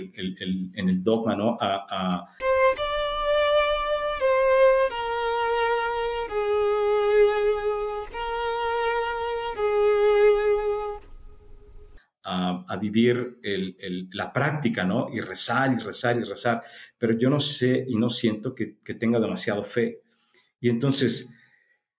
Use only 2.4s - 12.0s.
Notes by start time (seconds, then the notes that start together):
2.40 C5
2.77 D5
4.20 C5
4.90 A#4
6.28 G#4
8.12 A#4
9.55 G#4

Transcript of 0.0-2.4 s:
en el dogma, ¿no?